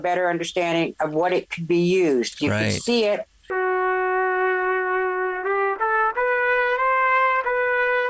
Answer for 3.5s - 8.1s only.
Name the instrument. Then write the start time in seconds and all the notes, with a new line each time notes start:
trumpet
3.50 F#4
5.44 G4
5.79 A4
6.15 B4
6.77 C5
7.44 B4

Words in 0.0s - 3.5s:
better understanding of what it could be used you right. can see it